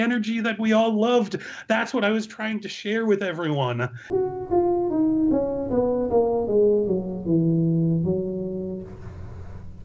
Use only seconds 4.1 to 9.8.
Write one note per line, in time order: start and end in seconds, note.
4.10 4.49 F#4
4.51 4.90 F4
4.90 5.29 D#4
5.30 5.70 C#4
5.70 6.10 B3
6.10 6.48 A#3
6.48 6.87 G#3
6.87 7.25 F#3
7.25 8.04 E3
8.04 8.83 F#3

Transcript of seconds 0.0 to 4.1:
energy that we all loved. That's what I was trying to share with everyone.